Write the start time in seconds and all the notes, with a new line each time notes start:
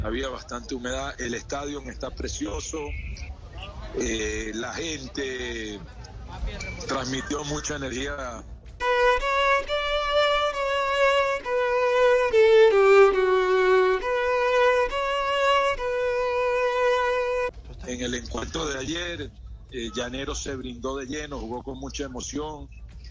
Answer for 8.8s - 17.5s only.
8.80 B4
9.20 C#5
9.67 D5
10.53 C#5
11.44 B4
12.31 A4
12.70 G4
13.13 F#4
14.01 B4
14.89 C#5
15.77 B4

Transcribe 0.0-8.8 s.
Había bastante humedad. El estadio está precioso. Eh, la gente transmitió mucha energía